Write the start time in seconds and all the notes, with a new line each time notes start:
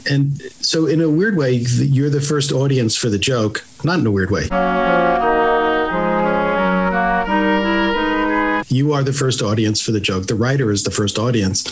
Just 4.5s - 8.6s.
4.50 F#3 A#3 C#4 F#4
4.84 F3
5.19 D#3 D#4
5.89 F3 G#3 G#4
6.22 C#4
6.56 F#3 A#4
6.91 A#3 F#4
7.24 G3 D#4 A#4
7.61 E4
7.93 G#3 D#4 B4
8.28 G#4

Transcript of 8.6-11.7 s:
You are the first audience for the joke. The writer is the first audience.